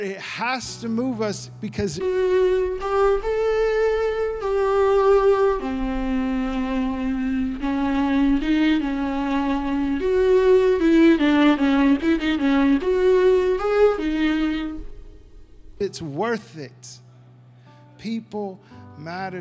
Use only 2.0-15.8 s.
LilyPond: \new Staff \with { instrumentName = "viola" } { \time 4/4 \tempo 4 = 150 fis'2 g'4 a'4~ | a'2 g'2~ | g'4 c'2.~ | c'2 cis'2 |
dis'4 cis'2. | fis'2 e'4 d'4 | cis'4 e'8 dis'8 cis'4 fis'4~ | fis'4 gis'4 dis'2 | }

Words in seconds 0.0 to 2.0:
it has to move us because